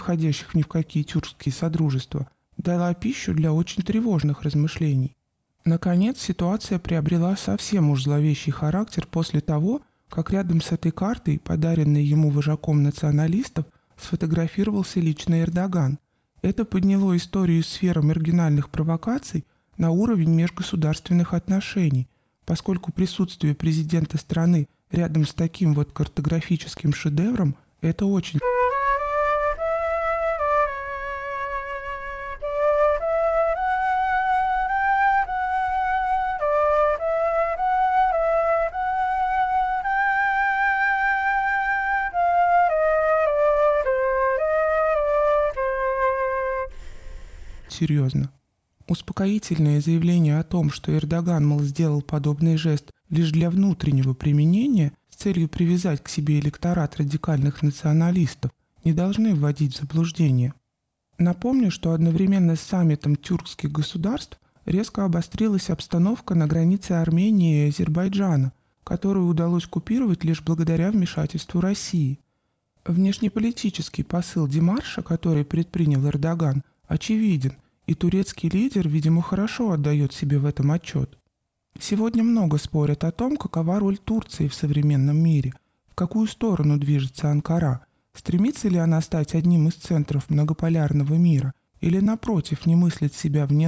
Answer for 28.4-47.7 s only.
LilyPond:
\new Staff \with { instrumentName = "flute" } { \time 4/4 \tempo 4 = 105 b'8 cis''8 d''4 e''4. d''8 | cis''2. d''4 | e''4 fis''2 g''4 | fis''2 d''4 e''4 |
fis''4 e''4 fis''2 | g''1 | f''4 dis''4 d''4 c''4 | dis''4 d''4 c''2 | }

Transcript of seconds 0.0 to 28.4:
входящих ни в какие тюркские содружества, дала пищу для очень тревожных размышлений. Наконец, ситуация приобрела совсем уж зловещий характер после того, как рядом с этой картой, подаренной ему вожаком националистов, сфотографировался лично Эрдоган. Это подняло историю сферы маргинальных провокаций на уровень межгосударственных отношений, поскольку присутствие президента страны рядом с таким вот картографическим шедевром– это очень